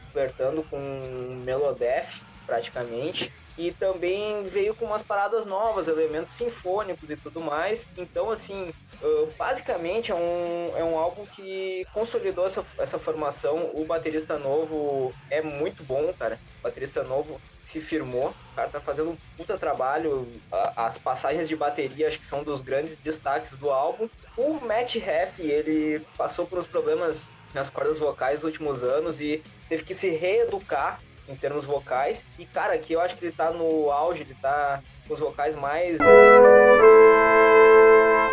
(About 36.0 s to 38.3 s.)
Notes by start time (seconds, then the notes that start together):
36.00 G#3 B3 B4 E5
36.43 D5
36.77 A3 E4 A4 C5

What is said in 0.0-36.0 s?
flertando com melodeath praticamente e também veio com umas paradas novas, elementos sinfônicos e tudo mais. Então, assim, basicamente é um, é um álbum que consolidou essa, essa formação. O baterista novo é muito bom, cara. O baterista novo se firmou, o cara tá fazendo um puta trabalho. As passagens de bateria acho que são dos grandes destaques do álbum. O Matt Heff, ele passou por uns problemas nas cordas vocais nos últimos anos e teve que se reeducar em termos vocais. E, cara, aqui eu acho que ele tá no auge, ele tá os vocais mais